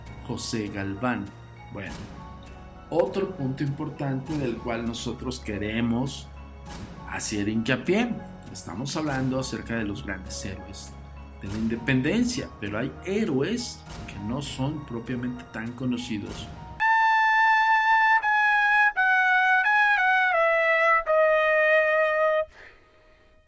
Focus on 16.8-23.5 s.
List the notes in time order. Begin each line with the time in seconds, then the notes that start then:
16.80 A5
18.21 G#5
18.95 F#5
19.64 G#5
19.97 F#5
20.33 E5
21.06 D#5